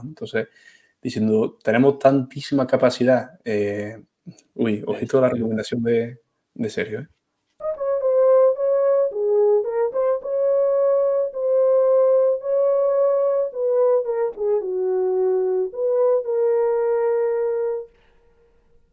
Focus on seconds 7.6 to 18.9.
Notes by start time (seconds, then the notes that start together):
7.60 D#5
7.77 C#5
8.00 C5
8.55 C#5
9.11 G#4
9.64 A#4
9.92 C5
10.22 C#5
11.33 C5
12.40 C#5
13.52 B4
14.04 A#4
14.37 G#4
14.60 F#4
15.72 B4
16.24 A#4